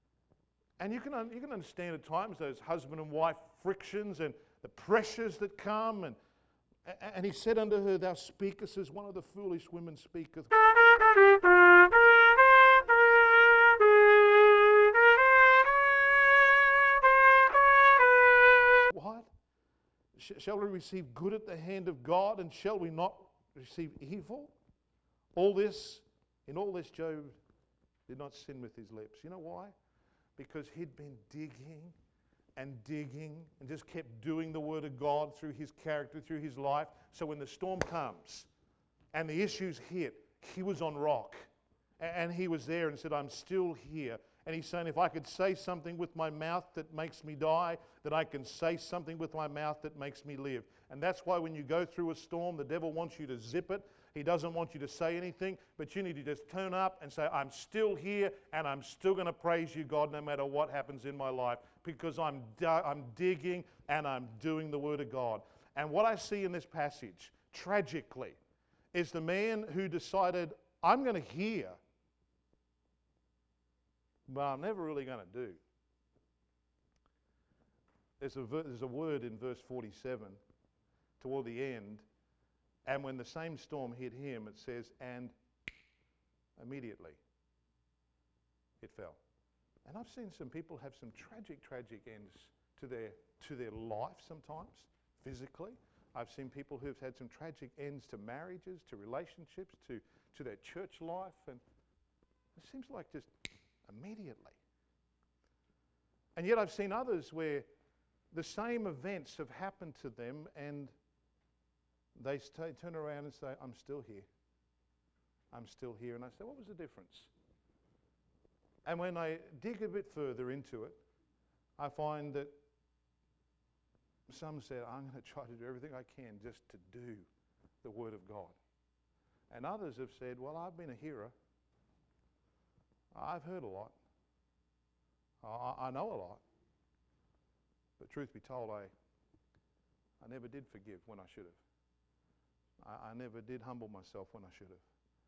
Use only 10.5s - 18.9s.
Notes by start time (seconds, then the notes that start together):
10.51 A4
10.75 A#4
11.00 A4
11.16 G4
11.43 F4
11.92 A#4
12.36 C5
12.88 A#4
13.79 G#4
14.93 A#4
15.17 C5
15.64 C#5
17.02 C5
17.53 C#5
17.98 B4